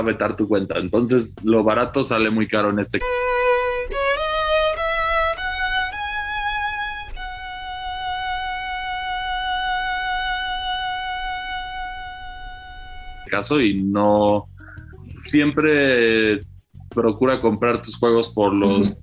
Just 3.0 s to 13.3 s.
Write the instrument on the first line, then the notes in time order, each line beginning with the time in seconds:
violin
3.00 B4
3.92 C#5
4.16 D#5
4.76 E5
5.37 F#5
5.91 G#5
7.16 F#5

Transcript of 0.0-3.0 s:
vetar tu cuenta. Entonces, lo barato sale muy caro en este